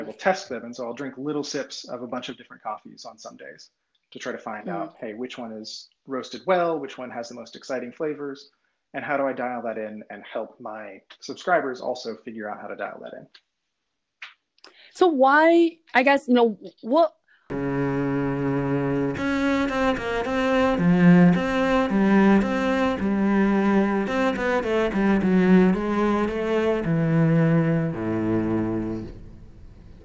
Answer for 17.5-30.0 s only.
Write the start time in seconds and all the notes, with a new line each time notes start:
17.50 C#3
19.17 C#4
19.68 C4
19.97 A#3
20.25 C4
20.78 F3
21.35 C4
21.89 G3
22.41 C4
22.99 G3
24.07 C4
24.36 B3
24.63 A3
24.93 G3
25.22 F#3
25.73 G#3
26.28 A3
26.85 E3
27.93 A2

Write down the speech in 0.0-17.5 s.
will test them. And so I'll drink little sips of a bunch of different coffees on some days to try to find mm-hmm. out, hey, which one is roasted well, which one has the most exciting flavors, and how do I dial that in and help my subscribers also figure out how to dial that in. So why, I guess, you know, what,